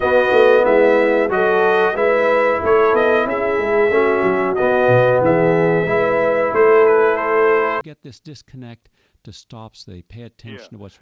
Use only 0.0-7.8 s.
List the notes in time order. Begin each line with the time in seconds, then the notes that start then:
0.00 B3 F#4 D#5
0.31 A3
0.65 G#3 E4 E5
1.29 F#3 F#4 A4 D#5
1.94 G#3 E4 B4 E5
2.62 A3 A4 C#5
2.93 B3 D#5
3.25 C#4 G#4 E5
3.57 G#3
3.89 A3 C#4 F#4
4.22 F#3
4.55 B3 D#5
4.87 B2
5.21 E3 G#4 E5
5.85 G#3 E4 B4
6.52 A3 A4 C5
6.86 B4
7.16 C5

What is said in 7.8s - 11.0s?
get this disconnect to stop so they pay attention yeah. to what's